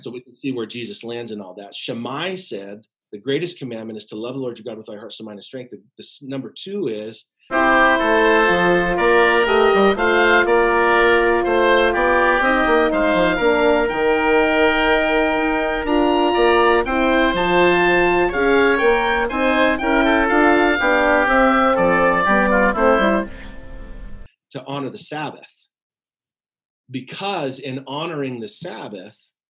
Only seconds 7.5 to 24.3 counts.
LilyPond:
<<
  \new Staff \with { instrumentName = "oboe" } { \time 4/4 \tempo 4 = 122 c''2. d''4 | dis''4 f''4 d''2 | c''4 d''4 dis''4 f''4~ | f''4 g''2.~ |
g''4 ais''2 g''4 | a''2 f''4 g''4 | gis''4 g''4 f''2 | e''4 d''2 c''4 | }
  \new Staff \with { instrumentName = "oboe" } { \time 4/4 g'4 a'2 ais'4~ | ais'4 c''4 ais'2 | c''4 g'2 c''4 | ais'1~ |
ais'2 d''4 c''4~ | c''2 cis''2 | c''4 ais'8 a'4. g'4~ | g'4 a'4 g'8 f'8 e'4 | }
  \new Staff \with { instrumentName = "horn" } { \time 4/4 e'2 f'2 | g'4 f'2.~ | f'2 dis'2 | d'4 dis'2.~ |
dis'4 f'2 e'4 | f'2 gis'4 ais'4 | dis'4 e'4 f'4 d'4 | c'2 b4 c'8 e'8 | }
  \new Staff \with { instrumentName = "bassoon" } { \time 4/4 c'4 a4 f4 ais4 | a8 g8 a4 ais2 | a4 b4 c'8 ais8 gis8 f8 | ais4 dis2. |
dis'4 d'4 ais4 c'4 | f2 cis'4 ais4 | c'4 cis'4 d'4 b4 | c'4 f4 g4 a8 g8 | }
>>